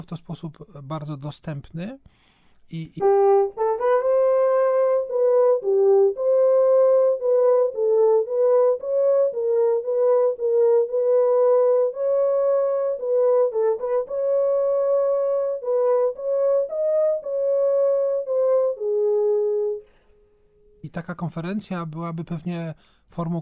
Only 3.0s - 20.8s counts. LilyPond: \new Staff \with { instrumentName = "horn" } { \time 4/4 \tempo 4 = 114 g'4 a'8 b'8 c''2 | b'4 g'4 c''2 | b'4 a'4 b'4 cis''4 | ais'4 b'4 ais'4 b'4~ |
b'4 cis''2 b'4 | a'8 b'8 cis''2. | b'4 cis''4 dis''4 cis''4~ | cis''4 c''4 gis'2 | }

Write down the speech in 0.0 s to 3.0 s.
w to sposób bardzo dostępny i,